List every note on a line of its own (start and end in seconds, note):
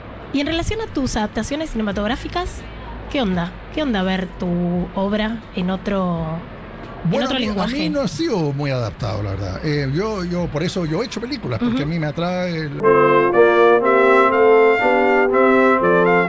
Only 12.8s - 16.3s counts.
12.80 13.30 A3
12.80 13.33 C4
12.80 13.82 F4
12.80 13.32 C5
13.32 13.79 A#3
13.32 14.31 A#3
13.32 13.82 D5
13.79 14.78 C4
13.79 14.29 G4
13.79 14.31 E5
14.29 14.80 A3
14.29 14.79 A4
14.29 15.30 F5
14.78 15.31 B3
14.78 15.28 D4
14.78 15.78 G4
15.29 16.28 C4
15.29 15.80 C4
15.29 15.82 E5
15.78 16.28 F3
15.78 16.28 A4
15.78 16.05 D5
16.05 16.28 F5